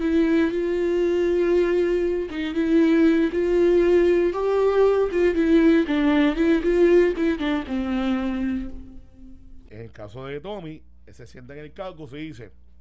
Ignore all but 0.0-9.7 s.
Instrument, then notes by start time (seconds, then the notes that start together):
viola
0.00 E4
0.51 F4
2.30 D#4
2.54 E4
3.32 F4
4.33 G4
5.11 F4
5.34 E4
5.87 D4
6.36 E4
6.63 F4
7.16 E4
7.38 D4
7.67 C4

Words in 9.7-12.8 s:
en el caso de Tommy, se sienta en el caucus y dice,